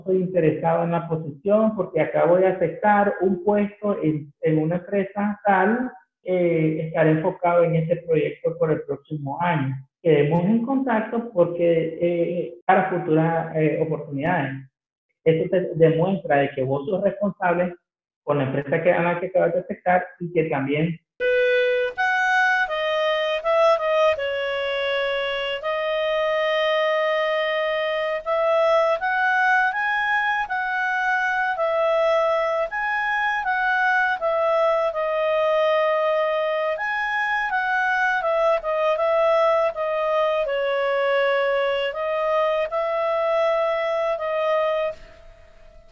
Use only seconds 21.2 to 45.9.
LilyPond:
\new Staff \with { instrumentName = "clarinet" } { \time 4/4 \tempo 4 = 81 b'4 fis''4 dis''4 e''8 dis''8 | cis''2 dis''2~ | dis''4. e''4 fis''4 gis''8~ | gis''8 fis''4. e''4. gis''8~ |
gis''8 fis''4 e''4 dis''4.~ | dis''4 gis''4 fis''4 e''8 dis''8 | e''4 dis''4 cis''2 | dis''4 e''2 dis''4 | }